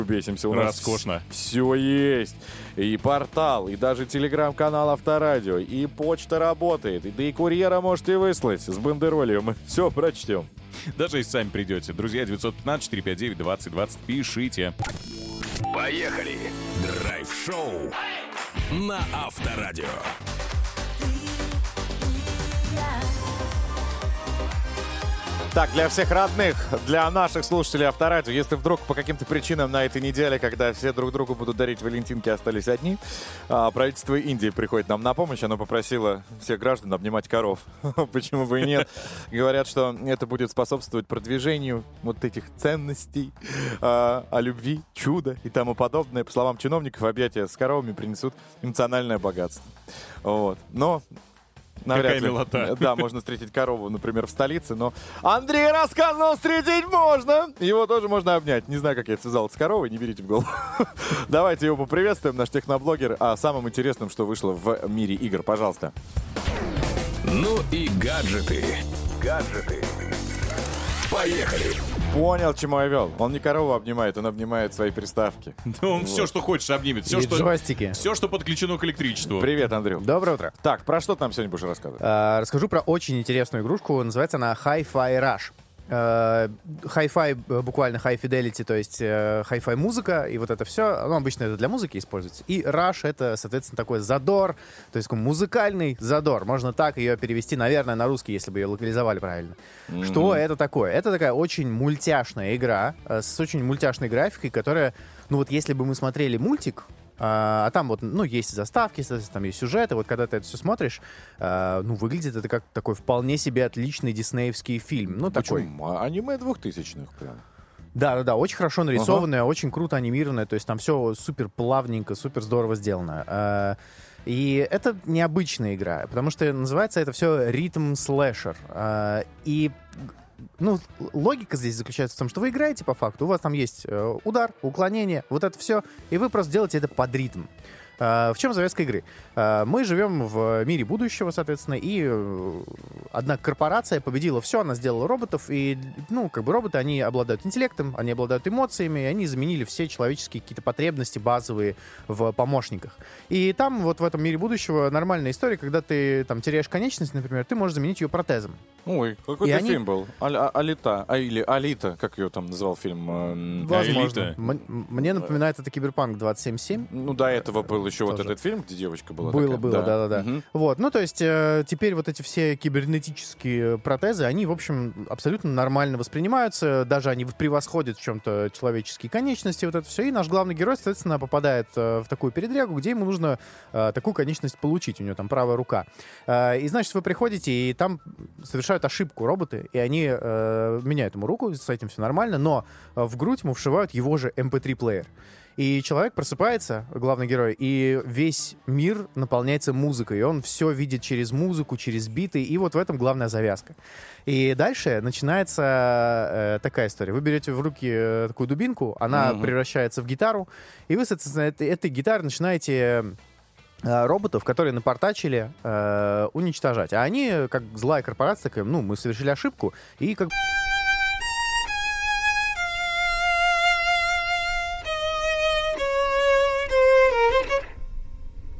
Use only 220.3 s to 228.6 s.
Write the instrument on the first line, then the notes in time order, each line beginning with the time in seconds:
violin
220.30 G5
221.20 A#5
221.67 G#5
222.55 F5
224.85 D#5
225.78 C#5
226.69 C5
227.11 A#4
227.31 C5
227.49 C#5